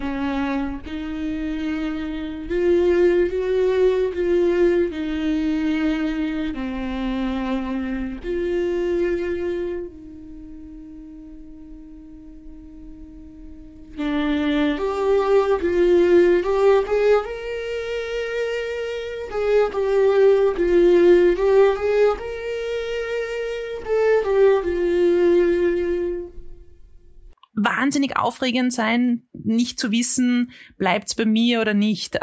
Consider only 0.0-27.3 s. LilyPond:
\new Staff \with { instrumentName = "viola" } { \time 4/4 \tempo 4 = 73 cis'4 dis'2 f'4 | fis'4 f'4 dis'2 | c'2 f'2 | dis'1~ |
dis'4 d'4 g'4 f'4 | g'8 gis'8 ais'2~ ais'8 gis'8 | g'4 f'4 g'8 gis'8 ais'4~ | ais'4 a'8 g'8 f'2 | }